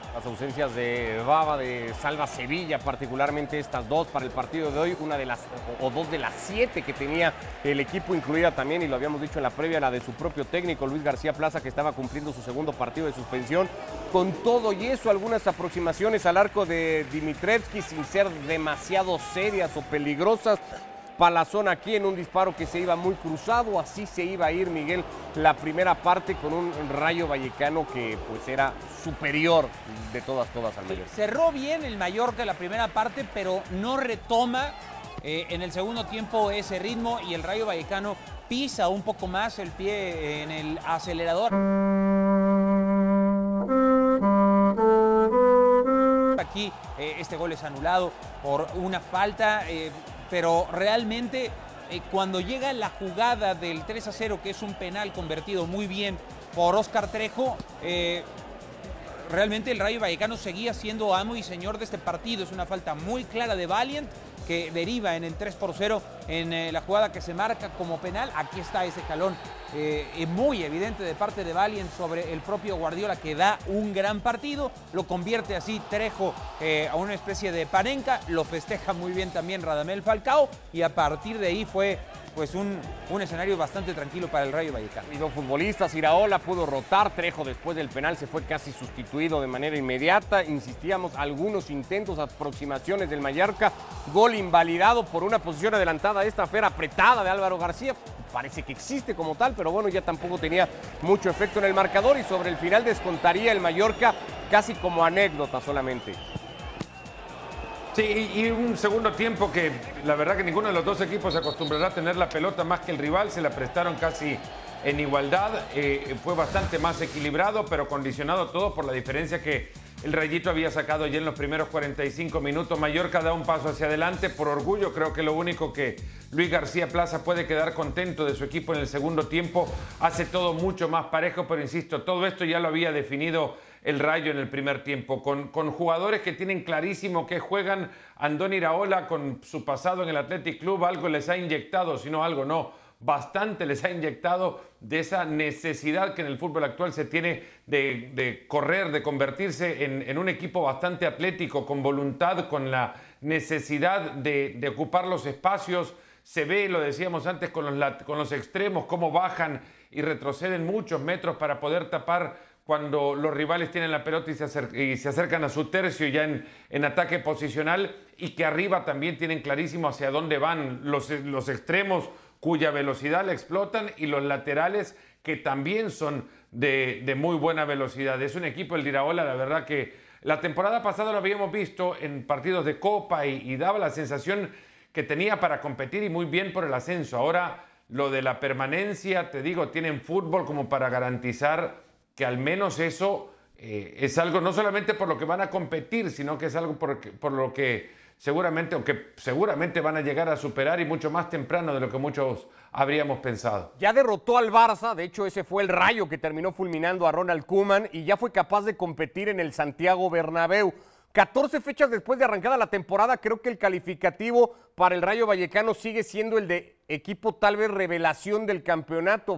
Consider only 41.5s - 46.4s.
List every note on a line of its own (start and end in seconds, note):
41.50 43.65 G3
43.66 44.20 C4
44.20 44.74 G3
44.75 45.29 A3
45.29 45.83 B3
45.83 46.37 C4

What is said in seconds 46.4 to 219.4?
Aquí eh, este gol es anulado por una falta, eh, pero realmente eh, cuando llega la jugada del 3 a 0, que es un penal convertido muy bien por Oscar Trejo, eh, realmente el Rayo Vallecano seguía siendo amo y señor de este partido. Es una falta muy clara de Valiant que deriva en el 3 por 0 en eh, la jugada que se marca como penal. Aquí está ese jalón eh, muy evidente de parte de Valiant sobre el propio Guardiola que da un gran partido. Lo convierte así Trejo eh, a una especie de parenca. Lo festeja muy bien también Radamel Falcao y a partir de ahí fue pues un, un, escenario bastante tranquilo para el Rayo Vallecano. Y dos futbolistas, Iraola pudo rotar, Trejo después del penal se fue casi sustituido de manera inmediata. Insistíamos, algunos intentos, aproximaciones del Mallorca, gol invalidado por una posición adelantada, esta fera apretada de Álvaro García. Parece que existe como tal, pero bueno, ya tampoco tenía mucho efecto en el marcador y sobre el final descontaría el Mallorca casi como anécdota solamente. Sí, y un segundo tiempo que la verdad que ninguno de los dos equipos se acostumbrará a tener la pelota más que el rival, se la prestaron casi en igualdad, eh, fue bastante más equilibrado, pero condicionado todo por la diferencia que el Rayito había sacado ya en los primeros 45 minutos. Mallorca da un paso hacia adelante por orgullo. Creo que lo único que Luis García Plaza puede quedar contento de su equipo en el segundo tiempo hace todo mucho más parejo, pero insisto, todo esto ya lo había definido el Rayo en el primer tiempo, con, con jugadores que tienen clarísimo que juegan. Andoni Iraola con su pasado en el Athletic Club, algo les ha inyectado, si no algo no, bastante les ha inyectado de esa necesidad que en el fútbol actual se tiene de, de correr, de convertirse en, en, un equipo bastante atlético, con voluntad, con la necesidad de, de ocupar los espacios. Se ve, lo decíamos antes, con los, con los extremos, cómo bajan y retroceden muchos metros para poder tapar cuando los rivales tienen la pelota y se, acercan a su tercio ya en, ataque posicional y que arriba también tienen clarísimo hacia dónde van los, los extremos cuya velocidad la explotan y los laterales que también son de, de, muy buena velocidad. Es un equipo, el Diraola, la verdad que la temporada pasada lo habíamos visto en partidos de Copa y, y daba la sensación que tenía para competir y muy bien por el ascenso. Ahora lo de la permanencia, te digo, tienen fútbol como para garantizar que al menos eso eh, es algo no solamente por lo que van a competir, sino que es algo por, por lo que seguramente, aunque seguramente van a llegar a superar y mucho más temprano de lo que muchos habríamos pensado. Ya derrotó al Barça, de hecho ese fue el rayo que terminó fulminando a Ronald Koeman y ya fue capaz de competir en el Santiago Bernabéu. 14 fechas después de arrancada la temporada, creo que el calificativo para el Rayo Vallecano sigue siendo el de equipo tal vez revelación del campeonato.